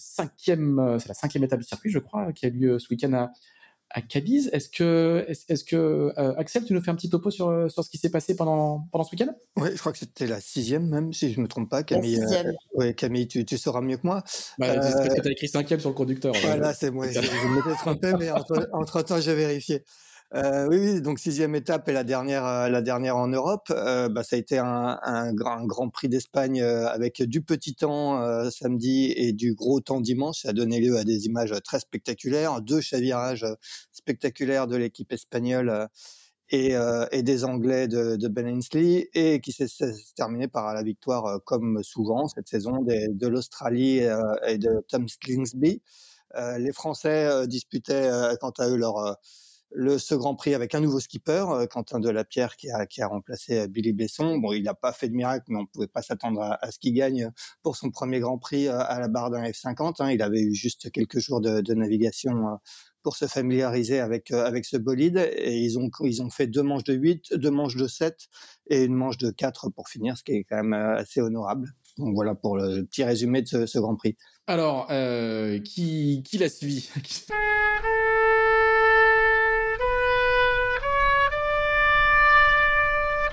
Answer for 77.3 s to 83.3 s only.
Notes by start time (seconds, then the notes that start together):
77.30 G#4
77.83 A4
79.79 B4
80.81 C#5
81.30 D5